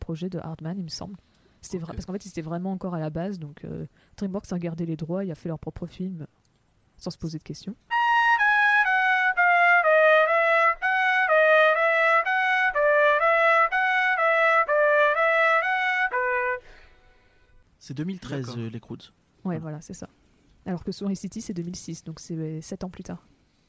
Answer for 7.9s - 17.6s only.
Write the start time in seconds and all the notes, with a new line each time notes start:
7.90 A#5
8.38 G#5
8.84 F#5
9.36 F5
9.83 D#5
10.26 E5
10.81 F#5
11.28 D#5
11.75 E5
12.25 F#5
12.74 D5
13.20 E5
13.71 F#5
14.17 E5
14.67 D5
15.15 E5
15.61 F#5
16.12 B4